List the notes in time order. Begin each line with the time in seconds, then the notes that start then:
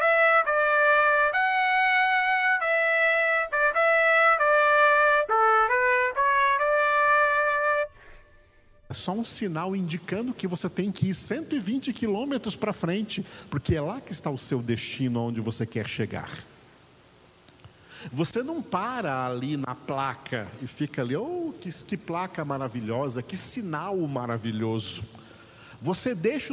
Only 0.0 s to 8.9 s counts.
0.00 E5
0.45 D5
1.33 F#5
2.60 E5
3.51 D5
3.74 E5
4.38 D5
5.29 A4
5.69 B4
6.15 C#5
6.59 D5